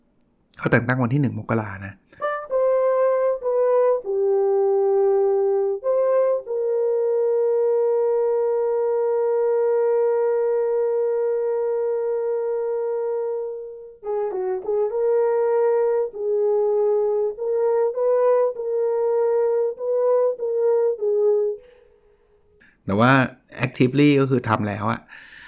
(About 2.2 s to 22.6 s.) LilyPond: \new Staff \with { instrumentName = "horn" } { \time 4/4 \tempo 4 = 99 d''8 c''4. b'4 g'4~ | g'2 c''4 ais'4~ | ais'1~ | ais'1~ |
ais'2.~ ais'8 gis'8 | fis'8 gis'8 ais'2 gis'4~ | gis'4 ais'4 b'4 ais'4~ | ais'4 b'4 ais'4 gis'4 | }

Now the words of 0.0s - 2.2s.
เขาแต่งตั้งวันที่ 1 มกรานะ